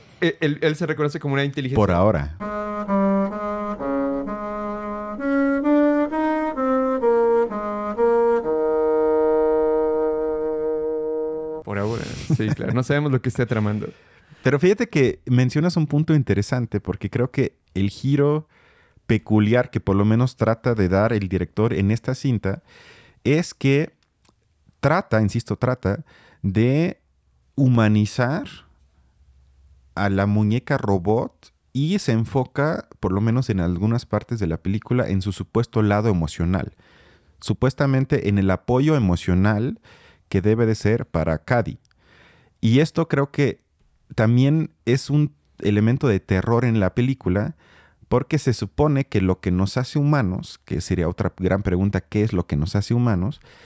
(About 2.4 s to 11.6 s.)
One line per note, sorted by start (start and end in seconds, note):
2.40 2.85 G#3
2.87 3.29 G3
3.29 3.75 G#3
3.78 4.24 C#3
4.25 5.17 G#3
5.17 5.62 C#4
5.62 6.08 D4
6.10 6.55 D#4
6.55 7.00 C4
7.00 7.46 A#3
7.49 7.95 G#3
7.96 8.42 A#3
8.42 11.62 D#3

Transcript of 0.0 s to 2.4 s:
E, él, él se reconoce como una inteligencia. Por ahora.